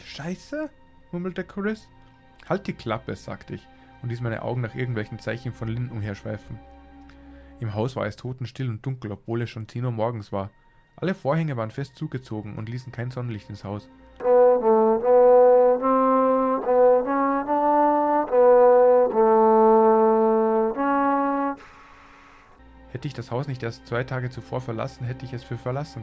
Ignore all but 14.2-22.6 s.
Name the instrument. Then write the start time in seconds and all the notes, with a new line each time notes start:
trombone
14.20 B3
14.60 A3
15.00 B3
15.79 C4
16.64 B3
17.04 C#4
17.45 D4
18.28 B3
19.12 A3
20.74 C#4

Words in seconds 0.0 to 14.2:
Scheiße? murmelte Chris. Halt die Klappe, sagte ich und ließ meine Augen nach irgendwelchen Zeichen von Lynn umherschweifen. Im Haus war es totenstill und dunkel, obwohl es schon 10 Uhr morgens war. Alle Vorhänge waren fest zugezogen und ließen kein Sonnenlicht ins Haus.